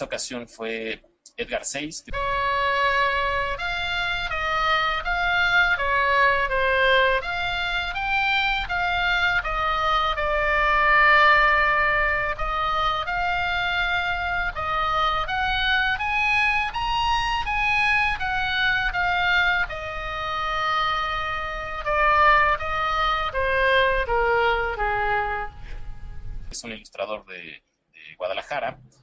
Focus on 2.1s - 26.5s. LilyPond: \new Staff \with { instrumentName = "oboe" } { \time 4/4 \tempo 4 = 82 cis''2 f''4 dis''4 | f''4 cis''4 c''4 f''4 | g''4 f''4 dis''4 d''4~ | d''2 dis''4 f''4~ |
f''4 dis''4 fis''4 gis''4 | ais''4 gis''4 fis''4 f''4 | dis''2. d''4 | dis''4 c''4 ais'4 gis'4 | }